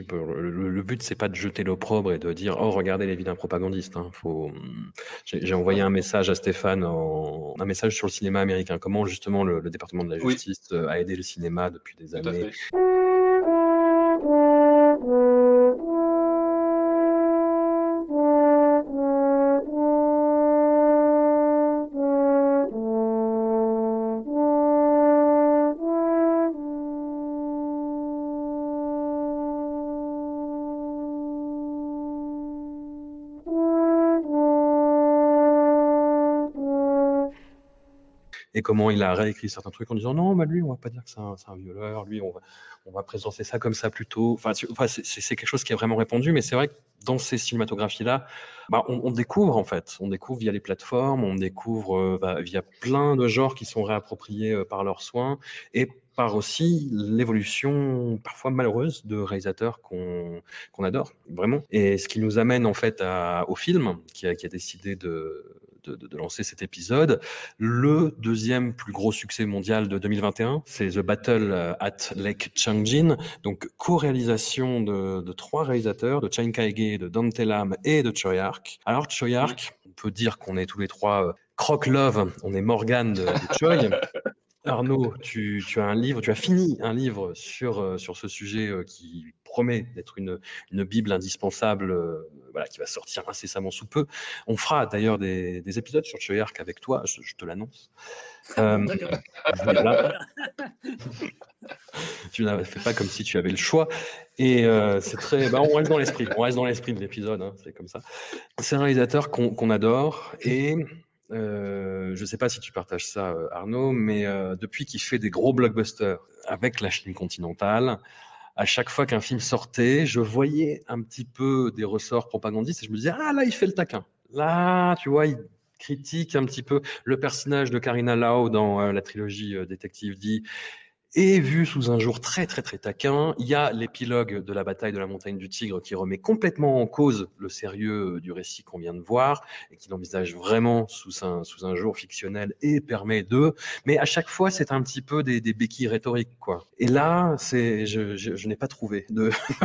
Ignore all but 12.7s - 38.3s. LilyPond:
\new Staff \with { instrumentName = "horn" } { \time 4/4 \tempo 4 = 78 fis'4 e'4 d'4 b4 | e'2. d'4 | cis'4 d'2. | cis'4 a2 d'4~ |
d'4 e'4 d'2~ | d'1~ | d'2. e'4 | d'2. cis'4 | }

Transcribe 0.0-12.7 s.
Pour, le, le but, c'est pas de jeter l'opprobre et de dire oh regardez les vilains propagandistes. Hein. Faut, j'ai envoyé un message à Stéphane, en, un message sur le cinéma américain. Comment justement le, département de la justice a aidé le cinéma depuis des années